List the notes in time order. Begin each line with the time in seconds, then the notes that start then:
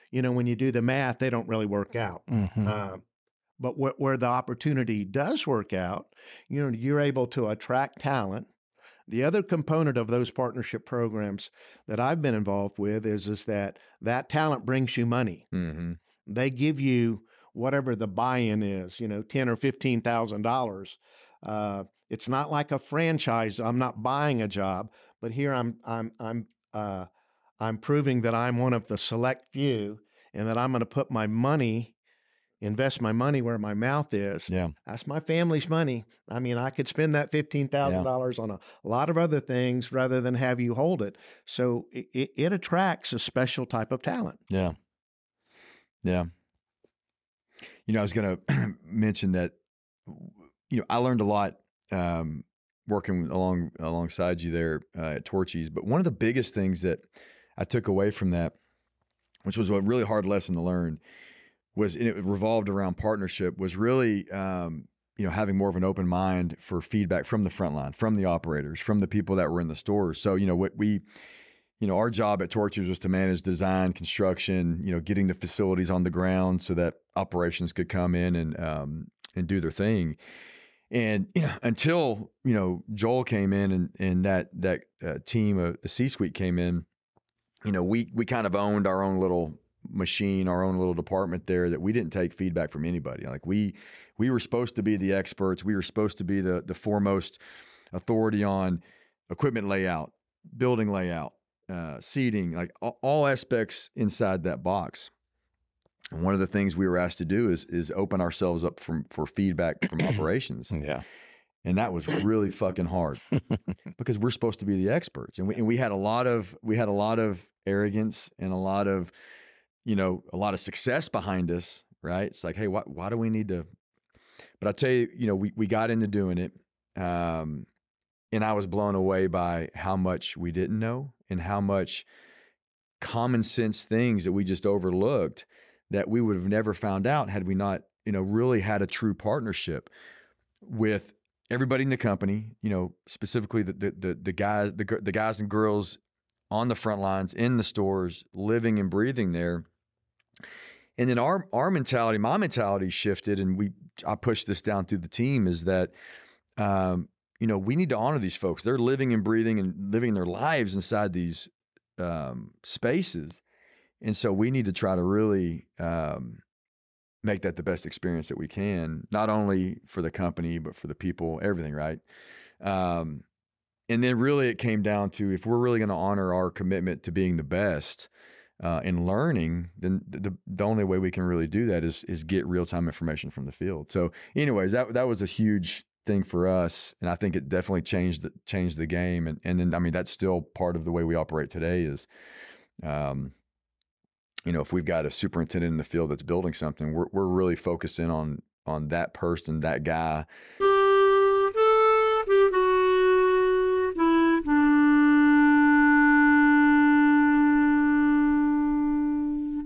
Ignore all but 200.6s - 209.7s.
200.60 G4
201.54 A4
202.27 G4
202.50 F#4
203.95 E4
204.43 D4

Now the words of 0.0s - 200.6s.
you know, when you do the math, they don't really work out. Mhm. Um, but wh- where the opportunity does work out, you know, you're able to attract talent. The other component of those partnership programs that I've been involved with is is that that talent brings you money. Mm-hmm. They give you whatever the buy-in is, you know, ten or fifteen thousand dollars. Uh, it's not like a franchise. I'm not buying a job, but here I'm I'm I'm uh, I'm proving that I'm one of the select few, and that I'm going to put my money, invest my money where my mouth is. Yeah. That's my family's money. I mean, I could spend that fifteen thousand dollars on a lot of other things rather than have you hold it. So it, it, it attracts a special type of talent. Yeah. Yeah. You know, I was going to mention that, you know, I learned a lot um, working along alongside you there uh, at Torchy's. But one of the biggest things that I took away from that, which was a really hard lesson to learn, was and it revolved around partnership. Was really um, you know having more of an open mind for feedback from the front line, from the operators, from the people that were in the stores. So you know what we you know, our job at Torchy's was to manage design, construction, you know, getting the facilities on the ground so that operations could come in and um, and do their thing. And you know, until you know Joel came in and and that that uh, team, uh, the C suite came in, you know, we we kind of owned our own little machine, our own little department there that we didn't take feedback from anybody. Like we we were supposed to be the experts. We were supposed to be the the foremost authority on equipment layout, building layout, uh, seating, like all, all aspects inside that box. And one of the things we were asked to do is is open ourselves up from for feedback from operations, Yeah. and that was really fucking hard because we're supposed to be the experts, and we and we had a lot of we had a lot of arrogance and a lot of you know a lot of success behind us, right? It's like, hey, why why do we need to? But I tell you, you know, we we got into doing it, um, and I was blown away by how much we didn't know and how much common sense things that we just overlooked that we would have never found out had we not, you know, really had a true partnership with everybody in the company. You know, specifically the the the, the guys the the guys and girls on the front lines in the stores, living and breathing there. And then our our mentality, my mentality shifted, and we I pushed this down through the team is that um, you know, we need to honor these folks. They're living and breathing and living their lives inside these um, spaces, and so we need to try to really um, make that the best experience that we can, not only for the company but for the people, everything, right? Um, and then really it came down to if we're really going to honor our commitment to being the best uh, in learning, then the, the only way we can really do that is is get real time information from the field. So, anyways, that that was a huge thing for us, and I think it definitely changed the changed the game. And and then I mean that's still part of the way we operate today is, um, you know, if we've got a superintendent in the field that's building something, we're we're really focusing on on that person, that guy.